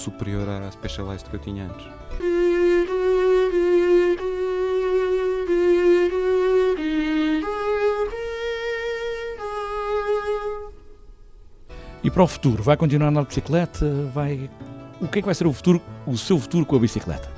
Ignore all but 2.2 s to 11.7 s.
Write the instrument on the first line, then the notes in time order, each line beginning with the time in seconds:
viola
2.20 F4
2.87 F#4
3.50 F4
4.19 F#4
5.46 F4
6.09 F#4
6.77 D#4
7.42 G#4
8.11 A#4
9.38 G#4